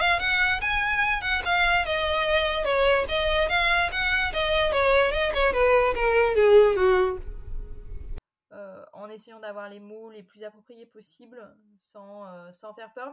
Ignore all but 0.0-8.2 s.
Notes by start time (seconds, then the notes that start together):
0.00 F5
0.19 F#5
0.61 G#5
1.21 F#5
1.45 F5
1.85 D#5
2.64 C#5
3.08 D#5
3.49 F5
3.91 F#5
4.33 D#5
4.72 C#5
5.11 D#5
5.34 C#5
5.53 B4
5.94 A#4
6.35 G#4
6.76 F#4